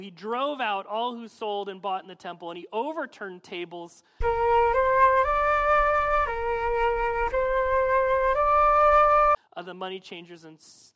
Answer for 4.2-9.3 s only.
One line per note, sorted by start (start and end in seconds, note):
4.21 4.73 A#4
4.73 5.23 C5
5.23 6.26 D5
6.26 7.29 A#4
7.31 8.34 C5
8.34 9.35 D5